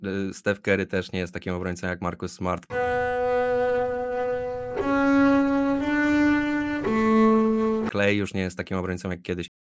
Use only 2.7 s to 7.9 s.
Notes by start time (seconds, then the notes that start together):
2.70 B3
4.79 C#4
5.80 D4
6.85 A3